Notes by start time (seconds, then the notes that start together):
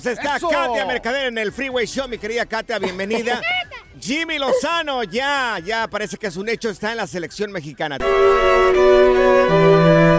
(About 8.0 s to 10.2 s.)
8.00 A#3 G4 C#5 E5
8.39 F#4
8.74 B3 B4 D5
9.15 C#5
9.47 E3 G4 D5
9.83 E4